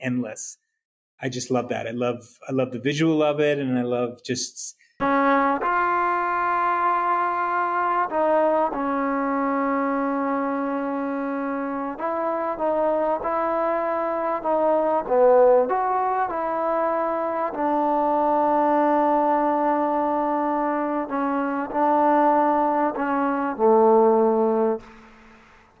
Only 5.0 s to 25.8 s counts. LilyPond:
\new Staff \with { instrumentName = "trombone" } { \time 4/4 \tempo 4 = 97 cis'4 f'2.~ | f'4 dis'4 cis'2~ | cis'2.~ cis'16 e'8.~ | e'16 dis'4 e'2 dis'8.~ |
dis'16 b4 fis'4 e'4.~ e'16~ | e'16 d'2.~ d'8.~ | d'2 cis'4 d'4~ | d'4 cis'4 a2 | }